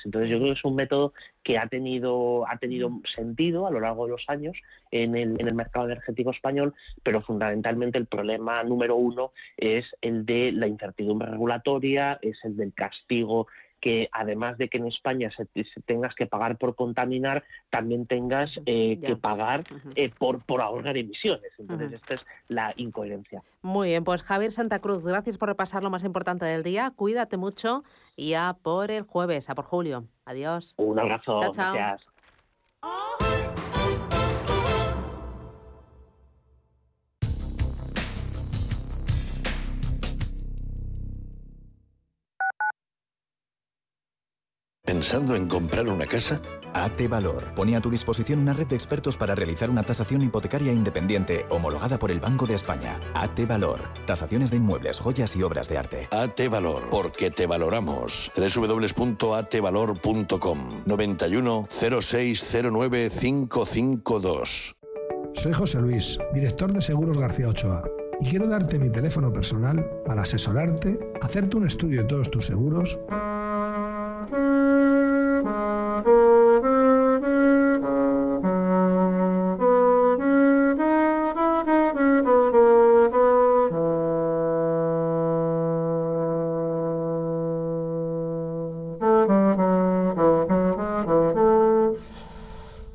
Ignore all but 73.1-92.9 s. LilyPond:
\new Staff \with { instrumentName = "bassoon" } { \time 4/4 \tempo 4 = 102 gis2 cis'2 | gis4 ais4 c'4 cis'4 | cis4 fis2 b4 | cis'4 dis'4 e'8 dis'8 cis'8 b8 |
ais4 b4 e2~ | e1~ | e2. a8 g8 | fis4 e8 fis8 gis8 e8 a4 | }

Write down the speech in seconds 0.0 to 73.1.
Entonces yo creo que es un método que ha tenido ha tenido sentido a lo largo de los años en el, en el mercado energético español, pero fundamentalmente el problema número uno es el de la incertidumbre regulatoria, es el del castigo que además de que en España se, tengas que pagar por contaminar, también tengas eh, que pagar eh, por, por ahorrar emisiones. Entonces, esta es la incoherencia. Muy bien, pues Javier Santa Cruz, gracias por repasar lo más importante del día. Cuídate mucho y a por el jueves, a por julio. Adiós. Un abrazo. Gracias. ¿Pensando en comprar una casa? AT Valor pone a tu disposición una red de expertos para realizar una tasación hipotecaria independiente homologada por el Banco de España. AT Valor. Tasaciones de inmuebles, joyas y obras de arte. AT Valor. Porque te valoramos. www.atvalor.com 91 0609 552. Soy José Luis, director de Seguros García Ochoa. Y quiero darte mi teléfono personal para asesorarte, hacerte un estudio de todos tus seguros